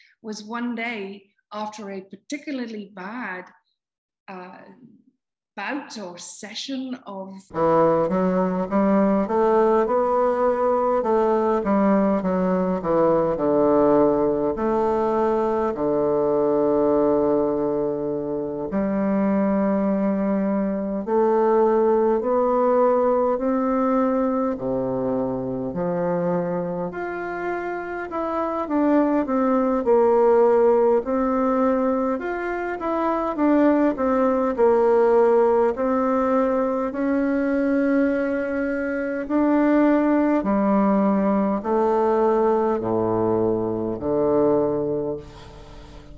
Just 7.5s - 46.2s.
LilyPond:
\new Staff \with { instrumentName = "bassoon" } { \time 4/4 \tempo 4 = 51 e8 fis8 g8 a8 b4 a8 g8 | fis8 e8 d4 a4 d4~ | d4. g2 a8~ | a8 b4 c'4 c4 f8~ |
f8 f'4 e'8 d'8 c'8 ais4 | c'4 f'8 e'8 d'8 c'8 ais4 | c'4 cis'2 d'4 | g4 a4 a,4 d4 | }